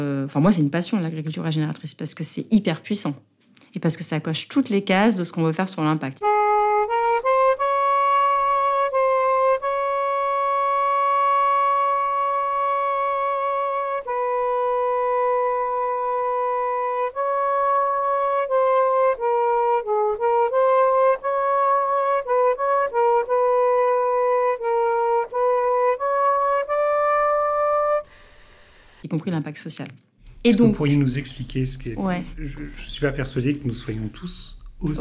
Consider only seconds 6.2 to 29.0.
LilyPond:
\new Staff \with { instrumentName = "saxophone" } { \time 4/4 \tempo 4 = 88 gis'4 ais'8 c''8 cis''2 | c''4 cis''2.~ | cis''2.~ cis''8 b'8~ | b'1 |
cis''2 c''4 ais'4 | gis'8 ais'8 c''4 cis''4. b'8 | cis''8 ais'8 b'2 ais'4 | b'4 cis''4 d''2 | }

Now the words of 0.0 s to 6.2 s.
enfin moi, c'est une passion l'agriculture régénératrice parce que c'est hyper puissant et parce que ça coche toutes les cases de ce qu'on veut faire sur l'impact,